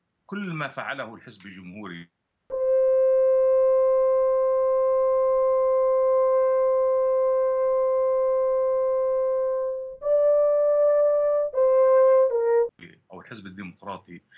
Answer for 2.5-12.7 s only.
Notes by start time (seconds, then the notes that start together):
2.50 C5
10.01 D5
11.53 C5
12.30 A#4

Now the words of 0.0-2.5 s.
كل ما فعله الحزب الجمهوري